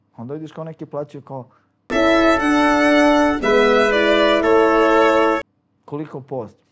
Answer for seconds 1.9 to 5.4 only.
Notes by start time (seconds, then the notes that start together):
1.90 C#4 E4 A4 E5
2.38 D4 F#5
3.40 G#3 B3 B4 E5
3.90 E4 D5
4.40 A3 A4 C#5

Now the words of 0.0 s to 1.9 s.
Onda vidiš kao neki plaćaju kao